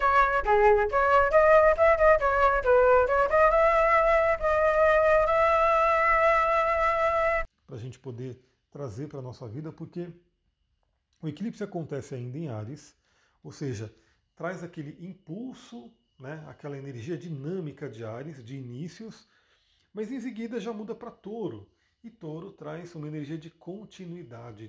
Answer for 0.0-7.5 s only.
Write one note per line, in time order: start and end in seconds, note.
0.00 0.44 C#5
0.45 0.89 G#4
0.91 1.31 C#5
1.31 1.75 D#5
1.77 1.97 E5
1.97 2.19 D#5
2.19 2.63 C#5
2.63 3.07 B4
3.07 3.28 C#5
3.29 3.50 D#5
3.50 4.37 E5
4.39 5.26 D#5
5.26 7.45 E5